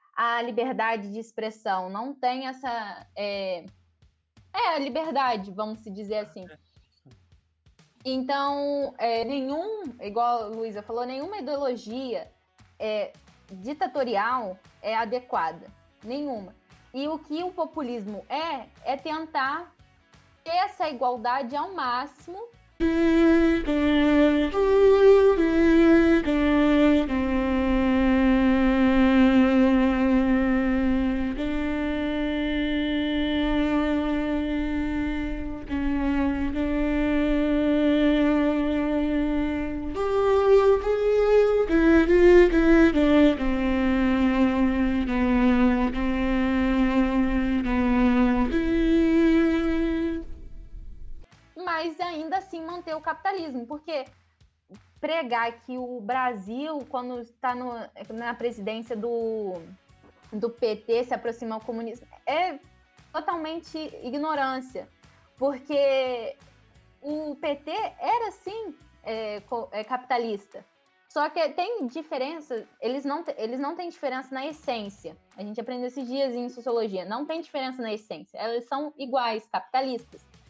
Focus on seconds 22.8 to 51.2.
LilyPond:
\new Staff \with { instrumentName = "viola" } { \time 4/4 \tempo 4 = 70 e'4 d'4 g'4 e'4 | d'4 c'2.~ | c'2 d'2~ | d'2. cis'4 |
d'1 | g'4 gis'4 e'8 f'8 e'8 d'8 | c'2 b4 c'4~ | c'4 b4 e'2 | }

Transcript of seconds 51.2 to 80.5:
mas ainda assim manter o capitalismo. Porque pregar que o Brasil, quando está na presidência do, do PT, se aproxima ao comunismo, é totalmente ignorância. Porque o PT era sim é, é, capitalista. Só que tem diferença, eles não, eles não têm diferença na essência. A gente aprendeu esses dias em sociologia. Não tem diferença na essência. Elas são iguais, capitalistas.